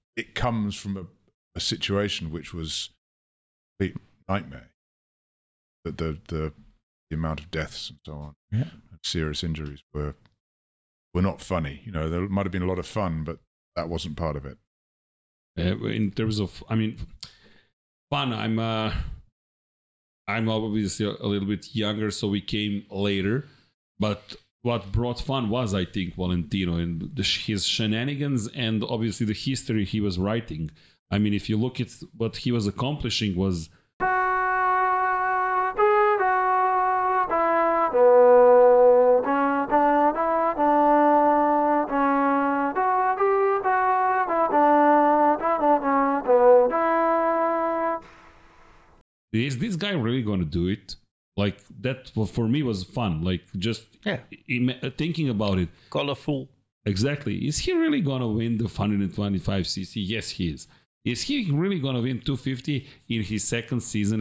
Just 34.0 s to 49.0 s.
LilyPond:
\new Staff \with { instrumentName = "trombone" } { \time 4/4 \tempo 4 = 137 fis'1 | gis'4 fis'2~ fis'8 e'8~ | e'4 b2. | cis'4 d'4 e'4 d'4~ |
d'2 cis'2 | fis'4 g'4 fis'4. e'8 | d'2 e'8 d'8 cis'4 | b4 e'2. | }